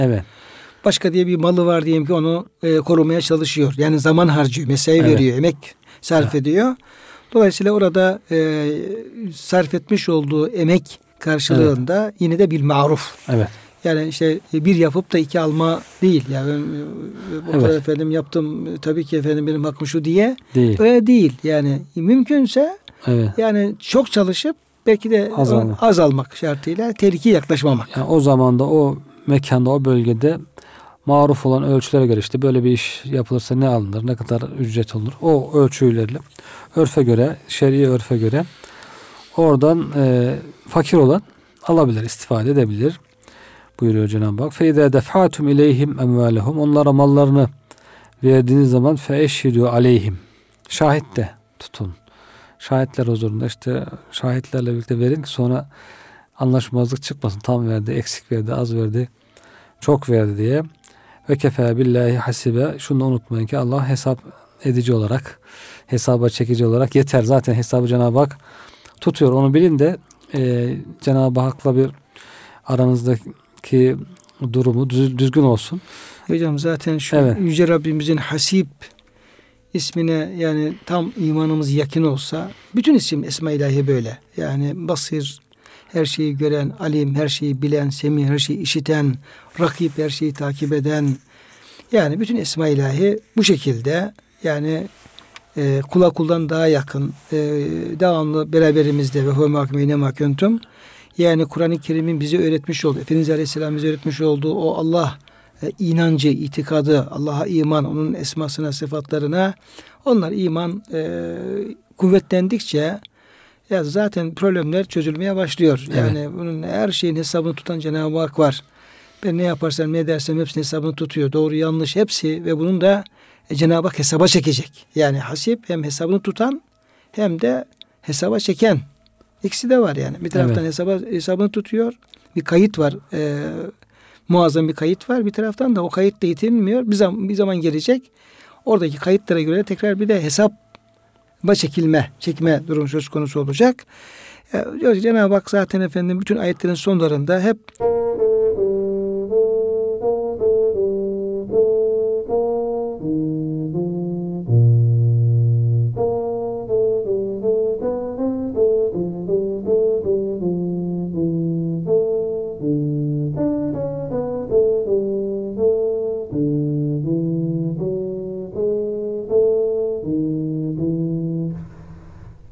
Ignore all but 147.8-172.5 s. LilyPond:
\new Staff \with { instrumentName = "tuba" } { \time 4/4 \tempo 4 = 81 ais8 a8 g4 a4 ais8 a8 | g4 a4 ais4 dis4 | f4 ais,2 ais4 | a8 g8 a8 b8 c'8 a8 f8 g8 |
a8 g8 f4 e4 a4 | d4 d'8 cis'8 b8 a8 g4 | a4 d4 e4 fis4 | gis4 a4 dis4 e4 | }